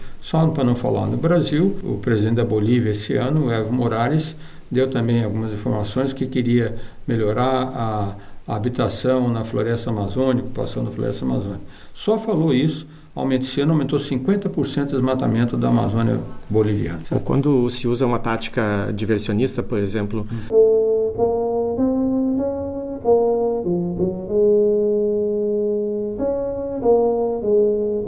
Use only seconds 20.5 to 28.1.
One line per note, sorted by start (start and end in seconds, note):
20.50 21.13 A3
21.17 21.77 A#3
21.77 22.37 C4
22.37 23.00 C#4
23.04 23.64 A#3
23.64 23.96 F3
23.98 24.28 F#3
24.28 26.17 G#3
26.18 26.81 C#4
26.82 27.42 A#3
27.42 28.05 G#3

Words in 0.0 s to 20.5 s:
Só para não falar no Brasil, o presidente da Bolívia esse ano, o Evo Morales, deu também algumas informações que queria melhorar a, a habitação na floresta amazônica, passando na floresta amazônica. Só falou isso aumentou, esse ano aumentou 50% o desmatamento da Amazônia boliviana. Quando se usa uma tática diversionista, por exemplo, hum.